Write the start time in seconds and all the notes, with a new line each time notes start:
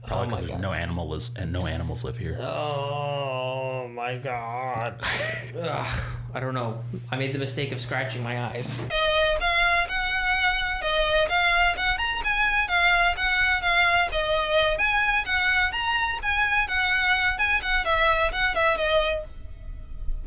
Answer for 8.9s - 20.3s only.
8.90 D#5
9.40 F5
9.88 F#5
10.81 D#5
11.28 F5
11.77 F#5
11.98 A#5
12.24 G#5
12.68 F5
13.17 F#5
13.61 F5
14.11 D#5
14.77 G#5
15.25 F#5
15.72 A#5
16.22 G#5
16.67 F#5
17.38 G#5
17.61 F#5
17.84 E5
18.32 F#5
18.55 E5
18.77 D#5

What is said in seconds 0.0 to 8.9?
Oh probably oh my there's god. no animal is and no animals live here. Oh my god. Ugh, I don't know. I made the mistake of scratching my eyes.